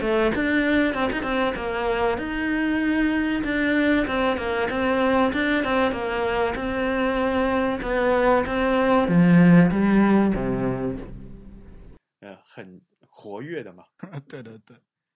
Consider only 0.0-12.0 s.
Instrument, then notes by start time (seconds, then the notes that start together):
cello
0.00 A3
0.35 D4
0.94 C4
1.12 D#4
1.22 C4
1.55 A#3
2.17 D#4
3.43 D4
4.06 C4
4.36 A#3
4.70 C4
5.32 D4
5.64 C4
5.91 A#3
6.55 C4
7.82 B3
8.45 C4
9.08 F3
9.70 G3
10.34 C3